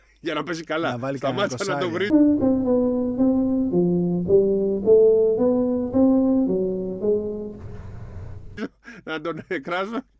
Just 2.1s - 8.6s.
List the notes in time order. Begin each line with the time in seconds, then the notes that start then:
2.10 D4
2.40 C4
2.64 B3
3.17 C4
3.71 F3
4.27 G3
4.84 A3
5.38 B3
5.93 C4
6.47 F#3
7.01 G#3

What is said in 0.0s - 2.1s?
για να παίζει καλά. Να βάλει Σταμάτησα κανένα να τον κοσάρι.